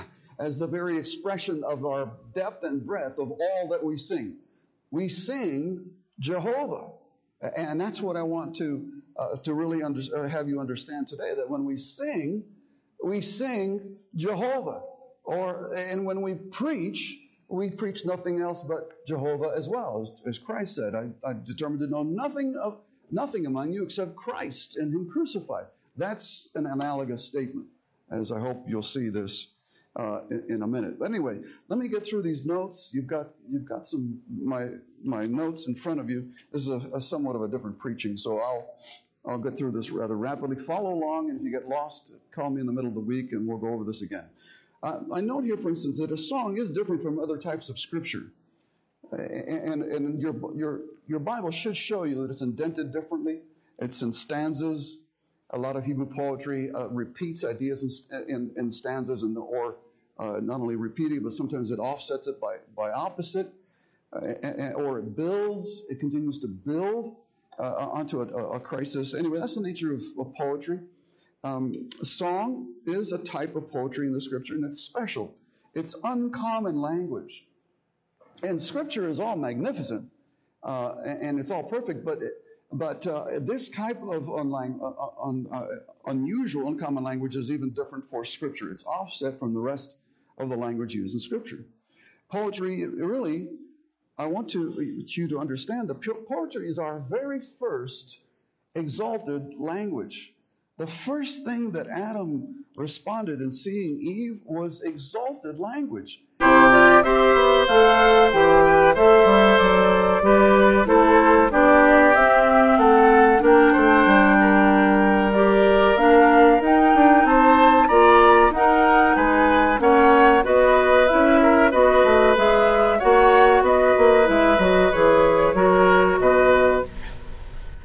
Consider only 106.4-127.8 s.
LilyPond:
<<
  \new Staff \with { instrumentName = "flute" } { \time 4/4 \tempo 4 = 94 c''8 d''8 e''4 f''4 g''4 | e''4 d''2 c''4 | d''4 e''4 fis''4 g''4~ | g''2 d''4 f''4 |
g''4 a''4 ais''4 fis''4 | gis''4 fis''4 dis''4 e''4 | dis''4 e''4 fis''4 dis''4 | e''8 dis''8 cis''2 dis''4 | }
  \new Staff \with { instrumentName = "oboe" } { \time 4/4 g'4 c''2~ c''8 b'8 | c''2 b'4 a'4 | g'2 a'4 ais'8 c''8~ | c''8 ais'2.~ ais'8~ |
ais'4 c''4 d''4 ais'4 | b'4 cis''4 b'4. ais'8 | b'2 cis''4 b'4~ | b'2 ais'4 b'4 | }
  \new Staff \with { instrumentName = "clarinet" } { \time 4/4 e'8 f'8 g'4 a'4 g'4 | a'2 g'4 e'4 | d'4 c'2 d'4~ | d'2 g'4 d'4 |
dis'2 f'4 dis'4~ | dis'4 cis'4 fis'4 e'4 | fis'4 gis'4 fis'2 | e'8 fis'8 gis'4 fis'2 | }
  \new Staff \with { instrumentName = "bassoon" } { \time 4/4 c4 c'8 b8 a4 e4 | a8 g8 fis4 g4 a4 | b4 c'4 a4 ais8 a8 | g2. ais4 |
dis'8 d'8 c'4 ais4 dis'4 | gis4 ais4 b4 cis'4 | b8 a8 gis4 ais4 b8 ais8 | gis8 fis8 e4 fis4 b,4 | }
>>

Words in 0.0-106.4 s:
as the very expression of our depth and breadth of all that we sing. We sing Jehovah. And that's what I want to, uh, to really under, uh, have you understand today that when we sing, we sing Jehovah. Or, and when we preach, we preach nothing else but Jehovah as well. As, as Christ said, I, I determined to know nothing of nothing among you except Christ and Him crucified. That's an analogous statement as I hope you'll see this uh, in, in, a minute. But anyway, let me get through these notes. You've got you've got some my my notes in front of you. This is a, a somewhat of a different preaching, so I'll I'll get through this rather rapidly. Follow along, and if you get lost, call me in the middle of the week, and we'll go over this again. Uh, I note here, for instance, that a song is different from other types of scripture, and and your your your Bible should show you that it's indented differently. It's in stanzas a lot of Hebrew poetry uh, repeats ideas in, in, in stanzas and or uh, not only repeating, but sometimes it offsets it by, by opposite, or it builds, it continues to build uh, onto a, a, crisis. Anyway, that's the nature of, of poetry. Um, song is a type of poetry in the scripture, and it's special. It's uncommon language. And scripture is all magnificent, uh, and it's all perfect, but but uh, this type of uh, uh, uh, unusual, uncommon language is even different for Scripture. It's offset from the rest of the language used in Scripture. Poetry, really, I want to, you to understand that poetry is our very first exalted language. The first thing that Adam responded in seeing Eve was exalted language.